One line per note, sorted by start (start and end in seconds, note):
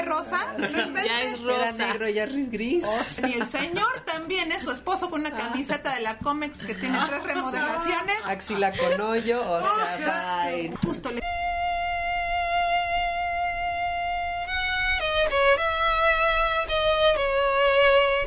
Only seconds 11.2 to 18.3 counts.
11.20 14.47 F5
14.47 14.99 F#5
14.99 15.26 D#5
15.30 15.57 C#5
15.57 16.66 E5
16.68 17.16 D#5
17.16 18.25 C#5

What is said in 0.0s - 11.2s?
rosa. Ya es rosa. Era negro, ya es gris. y el señor también es su esposo con una camiseta de la Comex que tiene tres remodelaciones. Axila con hoyo, o sea, Justo le